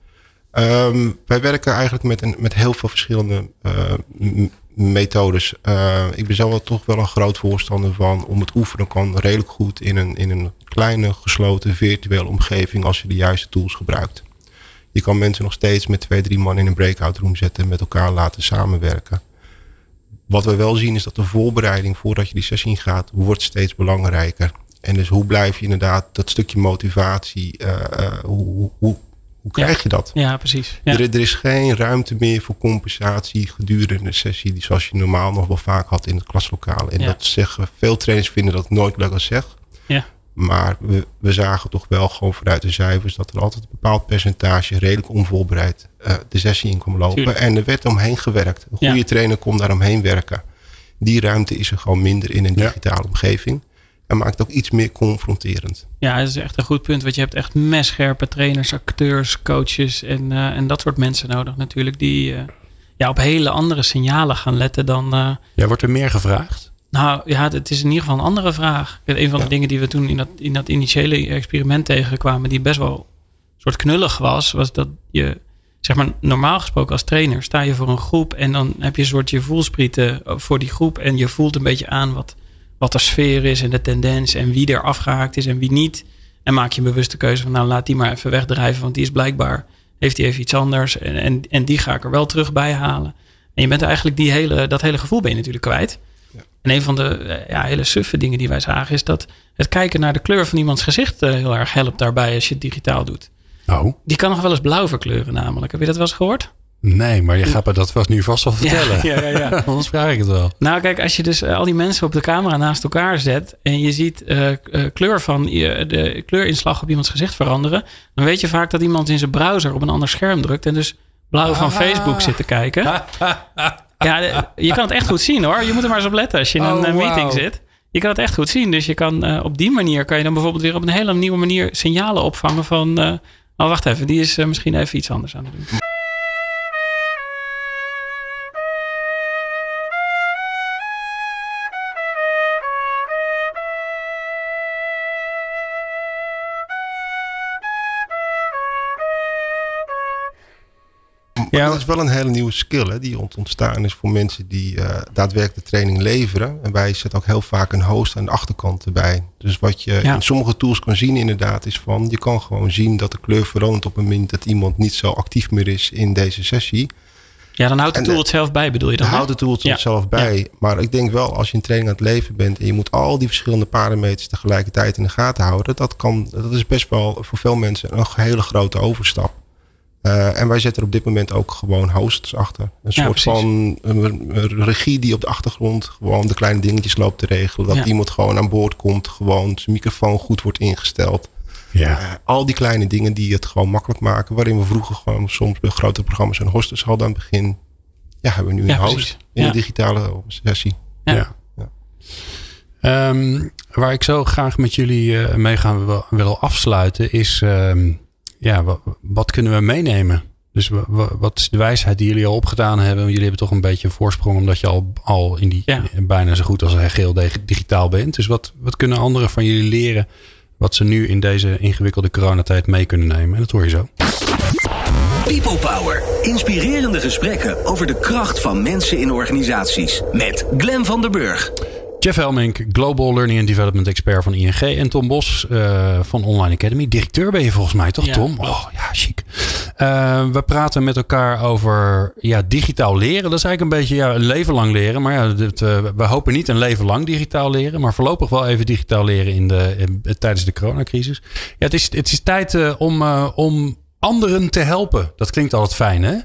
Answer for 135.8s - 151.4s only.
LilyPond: \new Staff \with { instrumentName = "trumpet" } { \time 4/4 \tempo 4 = 132 e''2 dis''4 cis''4~ | cis''2 dis''2~ | dis''4 f''4 fis''4 gis''4~ | gis''4 fis''8 e''8 dis''4 cis''4 |
dis''4 e''2.~ | e''1 | fis''2 gis''4 e''4 | cis''4 dis''2 cis''4 | }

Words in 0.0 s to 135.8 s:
Ehm, wij werken eigenlijk met, een, met heel veel verschillende uh, methodes. Uh, ik ben zelf wel toch wel een groot voorstander van om het oefenen kan redelijk goed in een, in een kleine gesloten virtuele omgeving als je de juiste tools gebruikt. Je kan mensen nog steeds met twee, drie man in een breakout room zetten en met elkaar laten samenwerken. Wat we wel zien is dat de voorbereiding voordat je die sessie gaat, wordt steeds belangrijker. En dus hoe blijf je inderdaad dat stukje motivatie, uh, uh, hoe, hoe, hoe krijg je dat? Ja, precies. Ja. Er, er, is geen ruimte meer voor compensatie gedurende de sessie, zoals je normaal nog wel vaak had in het klaslokaal. En dat zeggen veel trainers vinden dat nooit leuk als zeg. Maar we, we zagen toch wel gewoon vanuit de cijfers dat er altijd een bepaald percentage redelijk onvoorbereid uh, de sessie in kon lopen. Tuurlijk. En er werd omheen gewerkt. Een goede ja. trainer kon daar omheen werken. Die ruimte is er gewoon minder in een digitale ja. omgeving. En maakt het ook iets meer confronterend. Ja, dat is echt een goed punt. Want je hebt echt messcherpe trainers, acteurs, coaches en, uh, en dat soort mensen nodig natuurlijk. Die uh, ja, op hele andere signalen gaan letten dan... Uh, ja, wordt er meer gevraagd? Nou ja, het is in ieder geval een andere vraag. Een van de dingen die we toen in dat, in dat initiële experiment tegenkwamen, die best wel soort knullig was, was dat je, zeg maar, normaal gesproken als trainer sta je voor een groep en dan heb je een soort je voelsprieten voor die groep en je voelt een beetje aan wat, wat de sfeer is en de tendens en wie er afgehaakt is en wie niet. En maak je een bewuste keuze van, nou laat die maar even wegdrijven, want die is blijkbaar, heeft die even iets anders en, en, en die ga ik er wel terug bij halen. En je bent eigenlijk die hele, dat hele gevoel ben je natuurlijk kwijt. En een van de ja, hele suffe dingen die wij zagen is dat het kijken naar de kleur van iemands gezicht uh, heel erg helpt daarbij als je het digitaal doet. Oh. Die kan nog wel eens blauw verkleuren namelijk. Heb je dat wel eens gehoord? Nee, maar je gaat me dat was nu vast wel vertellen. Ja, ja, ja. ja. Anders vraag ik het wel. Nou, kijk, als je dus al die mensen op de camera naast elkaar zet en je ziet uh, uh, kleur van de kleurinslag op iemands gezicht veranderen, dan weet je vaak dat iemand in zijn browser op een ander scherm drukt en dus blauw van ah. Facebook zit te kijken. Ja, je kan het echt goed zien hoor. Je moet er maar eens op letten als je in een oh, meeting wow. zit. Je kan het echt goed zien. Dus je kan uh, op die manier kan je dan bijvoorbeeld weer op een hele nieuwe manier signalen opvangen van. Uh, oh, wacht even, die is uh, misschien even iets anders aan het doen.